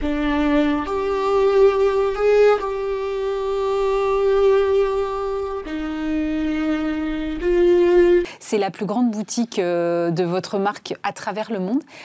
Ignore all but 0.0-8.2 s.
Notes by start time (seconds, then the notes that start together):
0.01 D4
0.85 G4
2.15 G#4
2.59 G4
5.65 D#4
7.40 F4